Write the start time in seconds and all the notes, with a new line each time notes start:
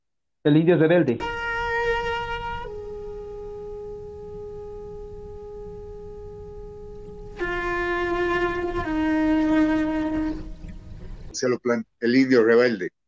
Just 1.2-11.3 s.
1.20 A#4
2.64 G#4
7.40 F4
8.84 D#4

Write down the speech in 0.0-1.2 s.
el indio rebelde.